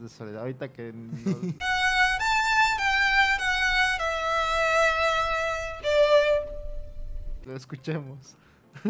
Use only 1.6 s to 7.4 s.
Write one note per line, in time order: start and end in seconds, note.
1.60 2.19 F#5
2.19 2.77 A5
2.77 3.38 G5
3.38 3.98 F#5
3.98 5.80 E5
5.83 6.43 D5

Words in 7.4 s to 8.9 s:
lo escuchemos.